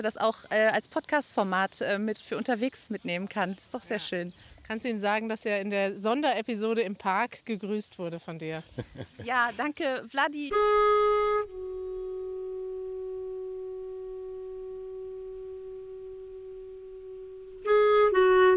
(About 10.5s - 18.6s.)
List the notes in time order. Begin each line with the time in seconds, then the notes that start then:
10.51 G#4
11.44 F#4
17.64 G#4
18.12 F#4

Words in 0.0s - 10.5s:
das auch äh, als Podcast-Format äh, mit für unterwegs mitnehmen kann. Das ist doch sehr schön. Kannst du ihm sagen, dass er in der Sonderepisode im Park gegrüßt wurde von dir? Ja, danke, Vladi.